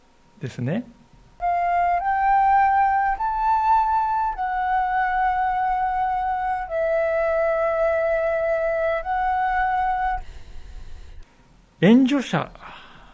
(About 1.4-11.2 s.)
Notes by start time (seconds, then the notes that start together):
1.40 F5
1.99 G5
3.17 A5
4.34 F#5
6.68 E5
9.02 F#5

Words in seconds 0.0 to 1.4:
ですね。